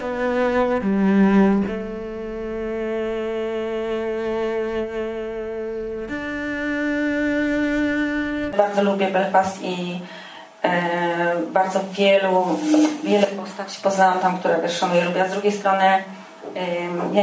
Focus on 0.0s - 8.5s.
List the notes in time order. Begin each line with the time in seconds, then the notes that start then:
0.00 B3
0.81 G3
1.67 A3
6.08 D4